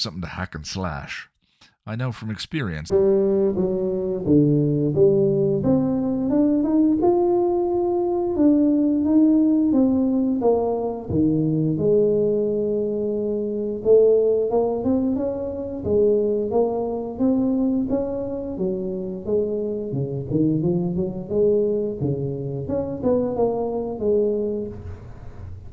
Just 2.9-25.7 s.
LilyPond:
\new Staff \with { instrumentName = "tuba" } { \time 4/4 \tempo 4 = 88 g4 fis4 d4 g4 | c'4 d'8 dis'8 f'2 | d'4 dis'4 c'4 ais4 | dis4 gis2. |
a4 ais8 c'8 cis'4 gis4 | ais4 c'4 cis'4 fis4 | gis4 cis8 dis8 f8 fis8 gis4 | cis4 cis'8 b8 ais4 gis4 | }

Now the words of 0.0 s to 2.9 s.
something to hack and slash. I know from experience